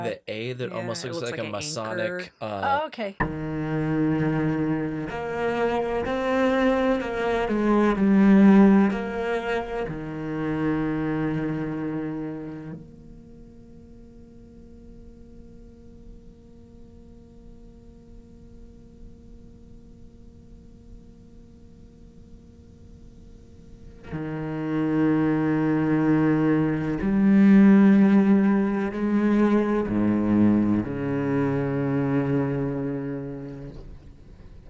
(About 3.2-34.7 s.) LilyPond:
\new Staff \with { instrumentName = "cello" } { \time 4/4 \tempo 4 = 63 dis2 ais4 c'4 | ais8 gis8 g4 ais4 dis4~ | dis2 ais2~ | ais1~ |
ais1~ | ais2 dis2~ | dis4 g2 gis4 | gis,4 cis2. | }